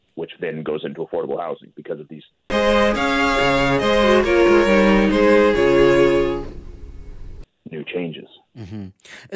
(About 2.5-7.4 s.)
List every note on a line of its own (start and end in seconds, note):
2.50 2.94 G#3
2.50 4.03 G#4
2.50 2.93 C5
2.50 2.94 D#5
2.94 3.38 C#4
2.94 3.80 C#5
2.94 3.78 F5
3.40 3.82 C#3
3.78 4.23 G#3
3.78 4.23 C5
3.78 4.22 D#5
4.03 4.25 F#4
4.23 4.45 A#3
4.23 4.67 F4
4.23 5.10 A#4
4.23 5.10 C#5
4.47 4.66 G#3
4.66 5.09 G3
4.66 5.54 D#4
5.10 5.54 G#3
5.10 6.44 G#4
5.10 5.54 C5
5.54 6.42 C#3
5.54 6.41 F4
5.54 6.41 C#5